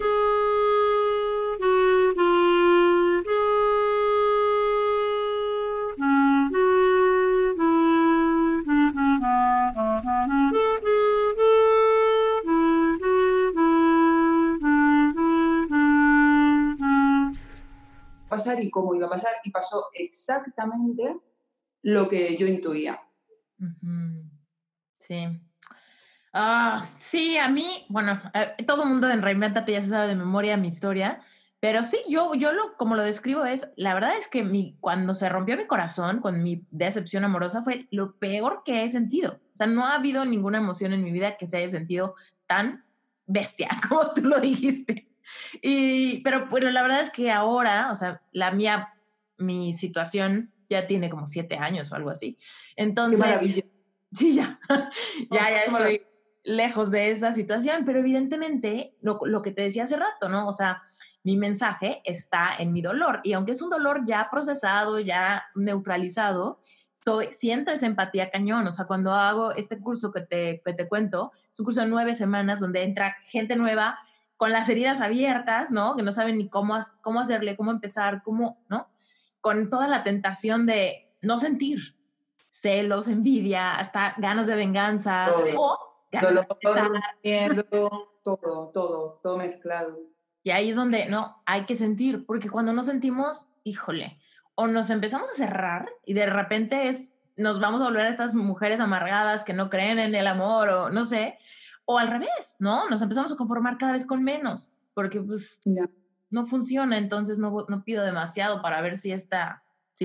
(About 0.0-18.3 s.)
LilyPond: \new Staff \with { instrumentName = "clarinet" } { \time 4/4 \tempo 4 = 111 gis'2. fis'4 | f'2 gis'2~ | gis'2. cis'4 | fis'2 e'2 |
d'8 cis'8 b4 a8 b8 cis'8 a'8 | gis'4 a'2 e'4 | fis'4 e'2 d'4 | e'4 d'2 cis'4 | }